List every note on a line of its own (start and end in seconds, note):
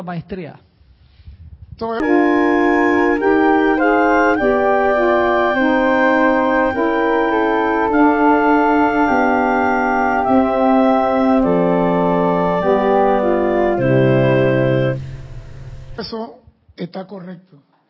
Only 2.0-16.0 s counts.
2.00 3.20 D4
2.00 3.17 F4
2.00 3.76 A#4
2.00 3.18 G#5
3.17 4.39 D#4
3.17 3.76 G4
3.17 3.79 G5
3.76 4.37 G#4
3.76 4.35 C5
3.76 4.35 F5
4.35 5.53 B3
4.35 4.94 G4
4.35 5.55 D5
4.35 7.88 G5
4.94 5.53 F4
5.53 6.71 C4
5.53 6.72 D#4
5.53 6.72 C5
6.72 7.89 C#4
6.72 7.90 E4
6.72 7.31 A#4
7.31 9.07 A4
7.89 9.06 D4
7.89 10.25 D4
7.89 10.24 F5
9.07 10.26 B3
9.07 11.42 G4
10.24 12.59 C4
10.24 11.43 C4
10.24 11.41 E5
11.42 12.60 F3
11.42 12.61 A4
11.42 13.77 D5
12.59 13.77 G3
12.59 13.76 B3
12.59 13.20 G4
13.22 13.80 F4
13.77 14.95 C3
13.77 14.95 G3
13.77 14.98 E4
13.77 14.95 C5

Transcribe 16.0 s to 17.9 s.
eso está correcto.